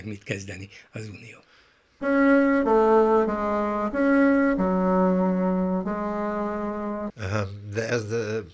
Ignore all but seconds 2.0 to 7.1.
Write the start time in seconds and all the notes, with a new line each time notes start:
2.01 C#4
2.64 A3
3.26 G#3
3.92 C#4
4.57 F#3
5.84 G#3